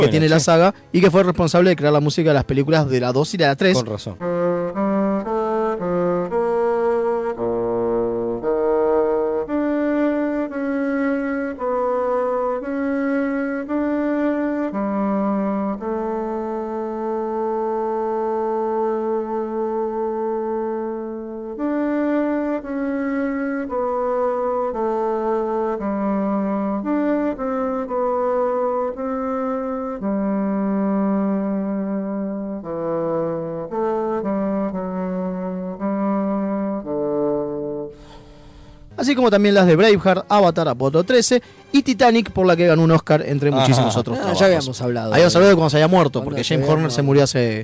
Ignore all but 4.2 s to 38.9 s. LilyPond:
\new Staff \with { instrumentName = "bassoon" } { \time 4/4 \tempo 4 = 57 f8 g8 a8 f8 ais4 ais,4 | dis4 d'4 cis'4 b4 | cis'4 d'4 g4 a4~ | a1~ |
a8 d'4 cis'4 b4 a8~ | a8 g4 d'8 c'8 b4 c'8~ | c'8 g2~ g8 e4 | a8 g8 fis4 g4 d4 | }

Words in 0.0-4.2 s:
que tiene la saga y que fue responsable de crear la música de las películas de la 2 y de la 3. Con razón.